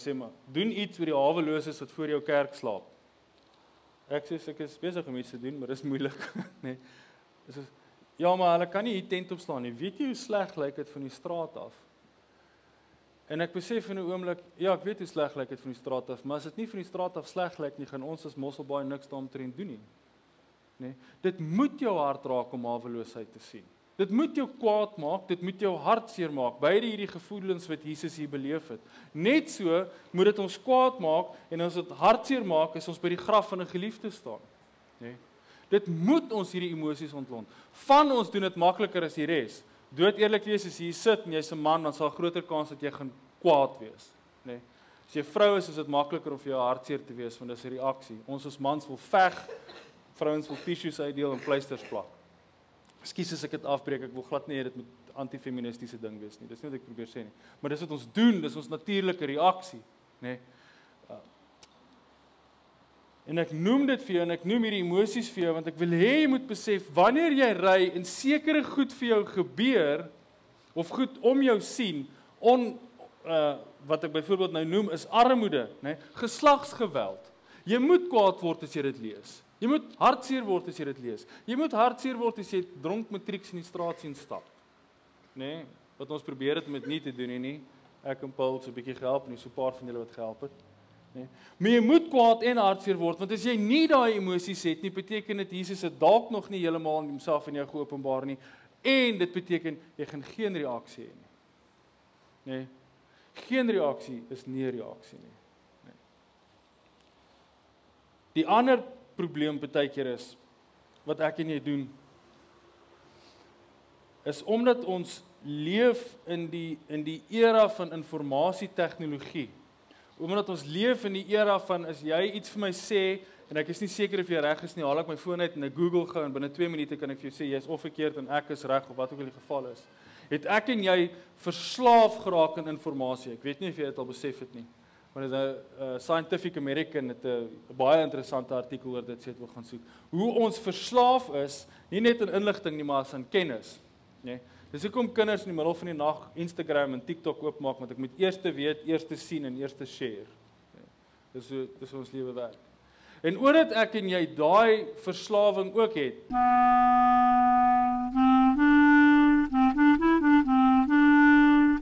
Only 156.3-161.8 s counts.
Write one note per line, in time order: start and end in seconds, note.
156.30 158.12 B3
158.12 158.55 C4
158.55 159.47 D4
159.50 159.73 C4
159.74 159.97 D4
159.98 160.20 E4
160.20 160.43 D4
160.43 160.86 C4
160.86 161.78 D4